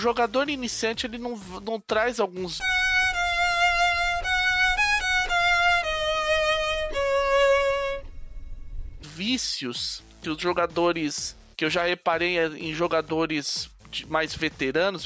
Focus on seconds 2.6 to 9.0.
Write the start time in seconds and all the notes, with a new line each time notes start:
2.60 F#5
3.13 F5
4.24 F#5
4.77 G#5
5.00 F#5
5.29 F5
5.83 D#5
6.93 C#5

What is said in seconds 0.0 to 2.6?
jogador iniciante ele não, não traz alguns